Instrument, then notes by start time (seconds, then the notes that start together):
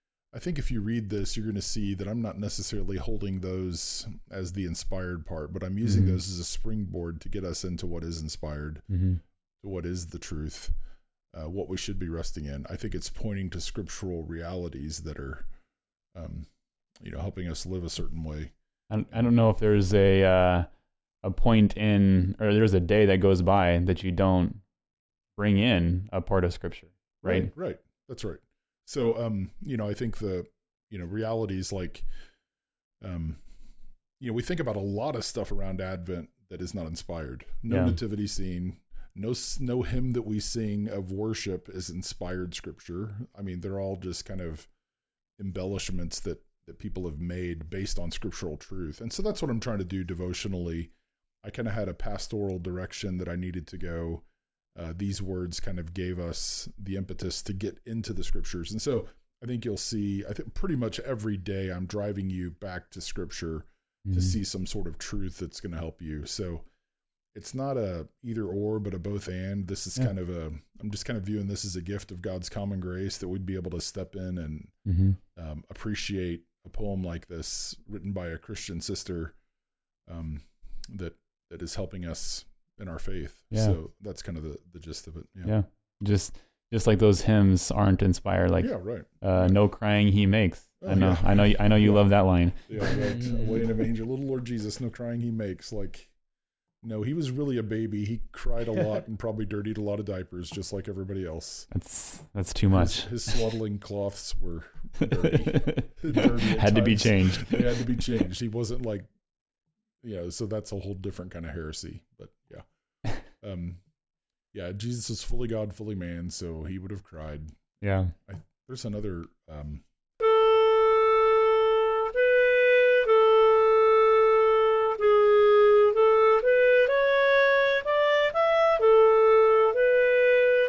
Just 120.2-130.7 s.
clarinet
120.20 A4
122.14 B4
123.06 A4
124.98 G#4
125.93 A4
126.42 B4
126.88 C#5
127.84 D5
128.33 E5
128.79 A4
129.74 B4